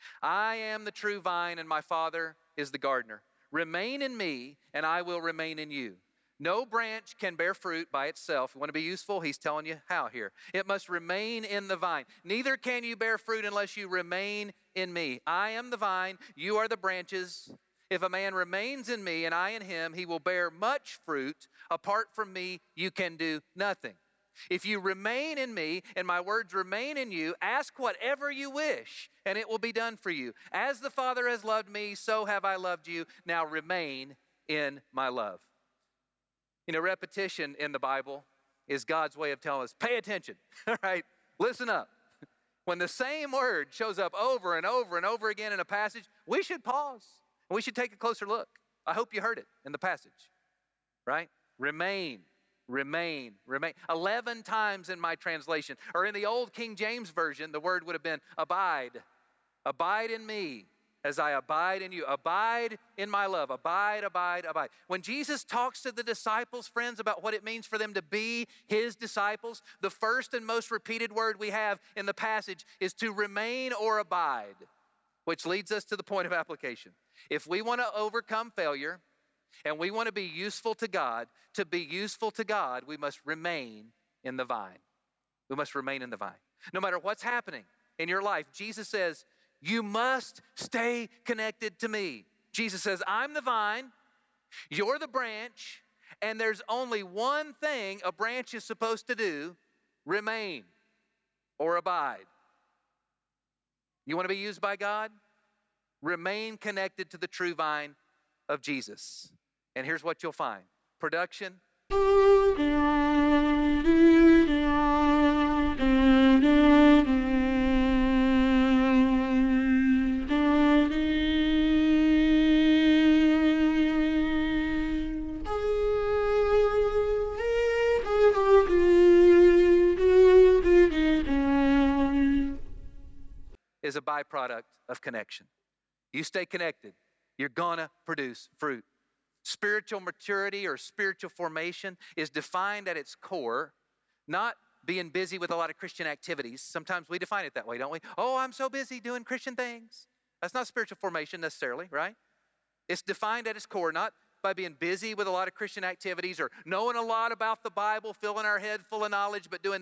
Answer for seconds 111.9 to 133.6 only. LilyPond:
\new Staff \with { instrumentName = "viola" } { \time 4/4 \tempo 4 = 93 g'4 d'2 e'4 | d'2 c'4 d'4 | c'1~ | c'4 d'4 dis'2~ |
dis'1~ | dis'4 gis'2. | ais'4 gis'8 g'8 f'2 | fis'4 f'8 dis'8 cis'2 | }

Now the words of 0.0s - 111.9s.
I am the true vine, and my Father is the gardener. Remain in me, and I will remain in you. No branch can bear fruit by itself. You want to be useful? He's telling you how here. It must remain in the vine. Neither can you bear fruit unless you remain in me. I am the vine, you are the branches. If a man remains in me and I in him, he will bear much fruit. Apart from me, you can do nothing. If you remain in me and my words remain in you, ask whatever you wish, and it will be done for you. As the Father has loved me, so have I loved you. Now remain in my love. You know, repetition in the Bible is God's way of telling us pay attention, all right? Listen up. When the same word shows up over and over and over again in a passage, we should pause we should take a closer look. I hope you heard it in the passage, right? Remain, remain, remain. 11 times in my translation, or in the old King James Version, the word would have been abide. Abide in me as I abide in you. Abide in my love. Abide, abide, abide. When Jesus talks to the disciples, friends, about what it means for them to be his disciples, the first and most repeated word we have in the passage is to remain or abide, which leads us to the point of application. If we want to overcome failure and we want to be useful to God, to be useful to God, we must remain in the vine. We must remain in the vine. No matter what's happening in your life, Jesus says, you must stay connected to me. Jesus says, I'm the vine, you're the branch, and there's only one thing a branch is supposed to do remain or abide. You want to be used by God? Remain connected to the true vine of Jesus. And here's what you'll find production